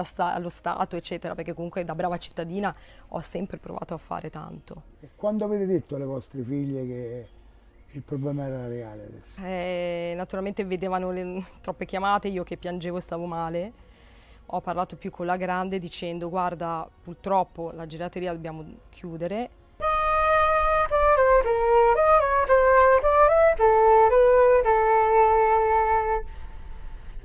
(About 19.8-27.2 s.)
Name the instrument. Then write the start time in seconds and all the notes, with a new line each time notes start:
flute
19.80 D#5
20.90 D5
21.16 C5
21.44 A#4
21.95 D#5
22.20 C#5
22.47 C5
23.02 D5
23.28 E5
23.58 A4
24.10 B4
24.64 A4